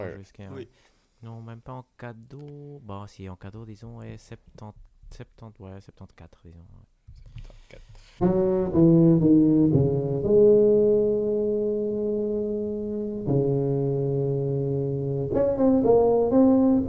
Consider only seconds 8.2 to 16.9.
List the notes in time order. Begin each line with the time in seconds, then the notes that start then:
8.20 F#3
8.73 E3
9.20 D#3
9.73 C#3
10.23 G#3
13.26 C#3
15.33 C#4
15.57 C4
15.84 A#3
16.31 C4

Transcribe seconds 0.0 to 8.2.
ouais, jusqu'à- oui. Non, même pas en cadeau. Bon, si, en cadeau, disons, et 70, 70 ouais, 74, disons. ouais.